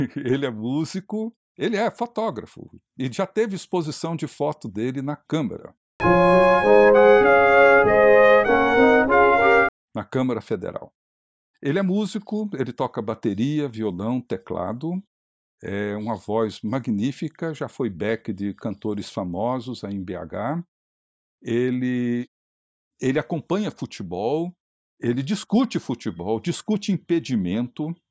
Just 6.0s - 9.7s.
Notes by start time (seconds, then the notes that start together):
6.00 F3 F4 C#5 G#5
6.31 F#3
6.61 G#3 D#4 C5
6.94 G#4 F#5
7.20 C#4 C#5 F5
7.84 G#3 C5 D#5
8.44 A#3 C#4 A#4 F#5
8.76 C4 D#4
9.06 C#4 F4 G#4 F5
9.35 G4 A#4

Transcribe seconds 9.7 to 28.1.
na Câmara Federal. Ele é músico, ele toca bateria, violão, teclado, é uma voz magnífica, já foi back de cantores famosos aí em BH. Ele, ele acompanha futebol, ele discute futebol, discute impedimento,